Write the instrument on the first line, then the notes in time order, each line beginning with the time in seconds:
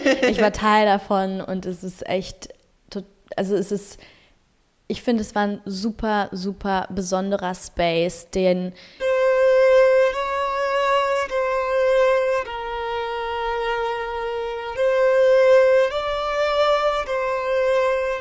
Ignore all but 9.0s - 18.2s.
violin
9.00 C5
10.13 C#5
11.29 C5
12.45 A#4
14.76 C5
15.90 D5
17.06 C5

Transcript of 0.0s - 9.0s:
ich war Teil davon und es ist echt, also es ist, ich finde, es war ein super, super besonderer Space, den